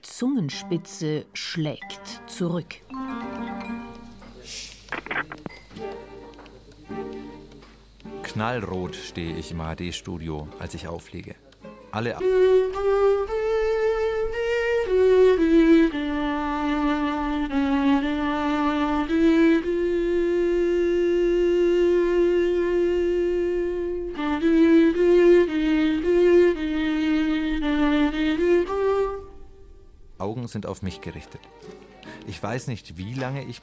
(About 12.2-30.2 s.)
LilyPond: \new Staff \with { instrumentName = "viola" } { \time 4/4 \tempo 4 = 113 fis'4 g'4 a'2 | ais'4 fis'4 e'4 d'4~ | d'2 cis'4 d'4~ | d'4 e'4 f'2~ |
f'1~ | f'2~ f'8 d'8 e'4 | f'4 dis'4 f'4 dis'4~ | dis'4 d'4 dis'8 f'8 g'4 | }